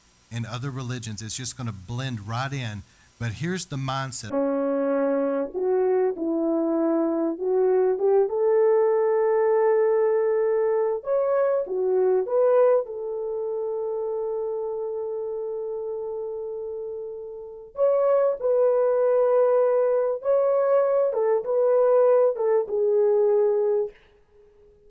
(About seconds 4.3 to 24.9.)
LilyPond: \new Staff \with { instrumentName = "horn" } { \time 4/4 \tempo 4 = 98 cis'2 fis'4 e'4~ | e'4 fis'4 g'8 a'4.~ | a'2. cis''4 | fis'4 b'4 a'2~ |
a'1~ | a'2 cis''4 b'4~ | b'2 cis''4. a'8 | b'4. a'8 gis'2 | }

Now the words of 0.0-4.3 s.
and other religions. It's just going to blend right in but here's the mindset.